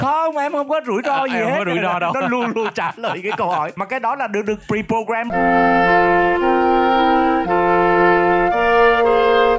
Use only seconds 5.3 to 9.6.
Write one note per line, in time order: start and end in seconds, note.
5.30 6.37 F3
5.30 5.84 C4
5.30 6.39 A4
5.30 6.37 F5
5.84 6.91 F4
6.38 7.44 C4
6.38 7.48 A#4
6.38 7.45 G5
6.94 7.46 E4
7.44 8.51 F3
7.44 8.52 F4
7.44 8.50 A4
7.44 9.58 F5
8.50 9.58 A#3
8.50 9.03 A#4
8.50 9.04 D5
9.03 9.57 G#4
9.03 9.57 C5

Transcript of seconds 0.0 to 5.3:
không em không có rủi ro à, gì hết không có rủi ro đâu nó luôn luôn trả lời cái câu hỏi mà cái đó là được được pre program